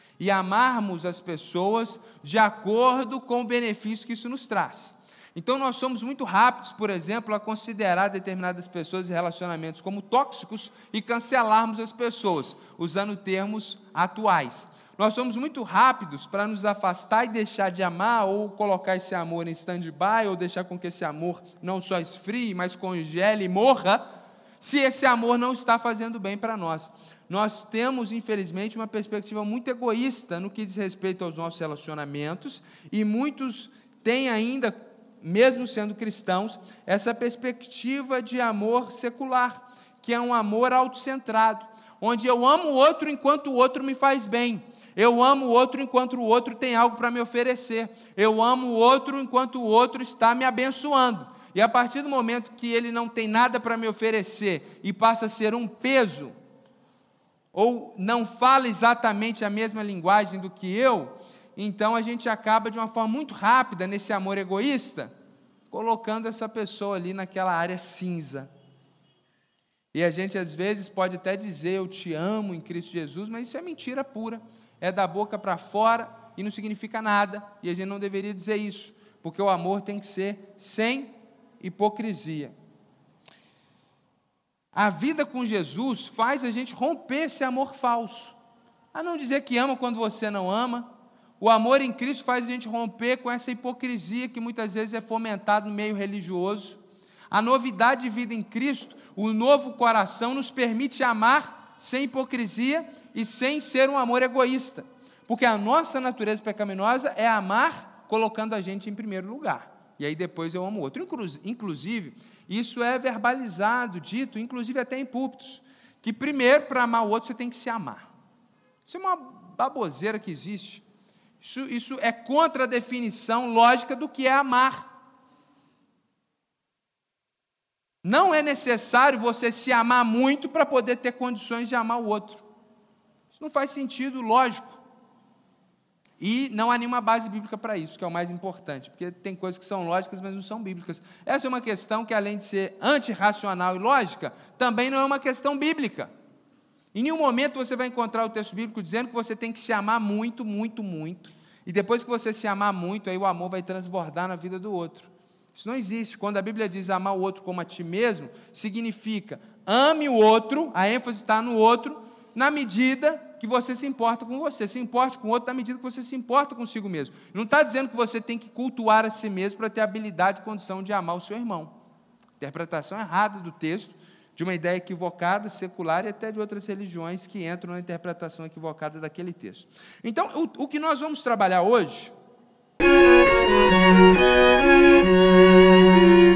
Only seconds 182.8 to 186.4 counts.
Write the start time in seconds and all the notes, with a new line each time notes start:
182.80 C#4 F4 C#5 G#5
183.03 B3
183.27 A#3 F#4 A#5
183.46 G#3 B4
183.70 F#3 C#5
183.91 A#4
184.14 B3 D#5 G#5
184.59 C#4 F4 C#5
185.02 F#3 F#4 A#5
185.93 F4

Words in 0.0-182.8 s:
e amarmos as pessoas de acordo com o benefício que isso nos traz. Então, nós somos muito rápidos, por exemplo, a considerar determinadas pessoas e relacionamentos como tóxicos e cancelarmos as pessoas, usando termos atuais. Nós somos muito rápidos para nos afastar e deixar de amar, ou colocar esse amor em stand-by, ou deixar com que esse amor não só esfrie, mas congele e morra, se esse amor não está fazendo bem para nós. Nós temos, infelizmente, uma perspectiva muito egoísta no que diz respeito aos nossos relacionamentos, e muitos têm ainda, mesmo sendo cristãos, essa perspectiva de amor secular, que é um amor autocentrado, onde eu amo o outro enquanto o outro me faz bem. Eu amo o outro enquanto o outro tem algo para me oferecer. Eu amo o outro enquanto o outro está me abençoando. E a partir do momento que ele não tem nada para me oferecer e passa a ser um peso, ou não fala exatamente a mesma linguagem do que eu, então a gente acaba de uma forma muito rápida nesse amor egoísta, colocando essa pessoa ali naquela área cinza. E a gente às vezes pode até dizer eu te amo em Cristo Jesus, mas isso é mentira pura é da boca para fora e não significa nada, e a gente não deveria dizer isso, porque o amor tem que ser sem hipocrisia. A vida com Jesus faz a gente romper esse amor falso. A não dizer que ama quando você não ama. O amor em Cristo faz a gente romper com essa hipocrisia que muitas vezes é fomentada no meio religioso. A novidade de vida em Cristo, o novo coração, nos permite amar sem hipocrisia e sem ser um amor egoísta. Porque a nossa natureza pecaminosa é amar colocando a gente em primeiro lugar. E aí depois eu amo o outro. Inclusive, isso é verbalizado, dito, inclusive até em púlpitos, que primeiro, para amar o outro, você tem que se amar. Isso é uma baboseira que existe. Isso, isso é contra a definição lógica do que é amar. Não é necessário você se amar muito para poder ter condições de amar o outro. Não faz sentido, lógico. E não há nenhuma base bíblica para isso, que é o mais importante, porque tem coisas que são lógicas, mas não são bíblicas. Essa é uma questão que, além de ser antirracional e lógica, também não é uma questão bíblica. Em nenhum momento você vai encontrar o texto bíblico dizendo que você tem que se amar muito, muito, muito. E depois que você se amar muito, aí o amor vai transbordar na vida do outro. Isso não existe. Quando a Bíblia diz amar o outro como a ti mesmo, significa ame o outro, a ênfase está no outro, na medida que você se importa com você, se importe com o outro na medida que você se importa consigo mesmo. Não está dizendo que você tem que cultuar a si mesmo para ter habilidade e condição de amar o seu irmão. Interpretação errada do texto, de uma ideia equivocada, secular e até de outras religiões que entram na interpretação equivocada daquele texto. Então, o, o que nós vamos trabalhar hoje